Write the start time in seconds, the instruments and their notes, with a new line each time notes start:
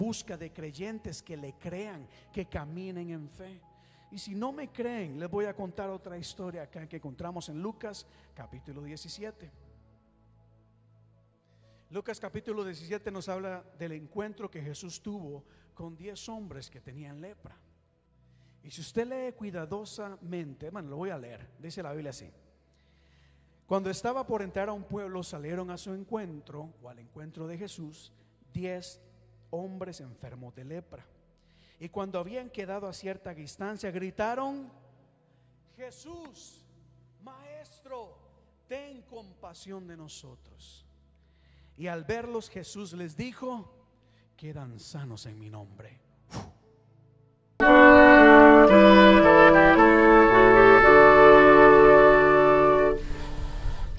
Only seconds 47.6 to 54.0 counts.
47.60 bassoon B3, clarinet D4, oboe F#4, flute D5
48.16 bassoon A3
48.68 bassoon G3, clarinet E4, oboe B4
49.20 bassoon E3, oboe A4
49.53 oboe G4
49.73 bassoon A3, oboe A4, flute C#5
50.27 bassoon A2, clarinet F#4
50.54 clarinet G4
50.82 bassoon D3, clarinet F#4, flute D5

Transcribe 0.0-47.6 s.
busca de creyentes que le crean, que caminen en fe. Y si no me creen, les voy a contar otra historia acá que encontramos en Lucas capítulo 17. Lucas capítulo 17 nos habla del encuentro que Jesús tuvo con 10 hombres que tenían lepra. Y si usted lee cuidadosamente, bueno, lo voy a leer, dice la Biblia así. Cuando estaba por entrar a un pueblo, salieron a su encuentro o al encuentro de Jesús 10 hombres enfermos de lepra. Y cuando habían quedado a cierta distancia, gritaron, Jesús, Maestro, ten compasión de nosotros. Y al verlos Jesús les dijo, quedan sanos en mi nombre.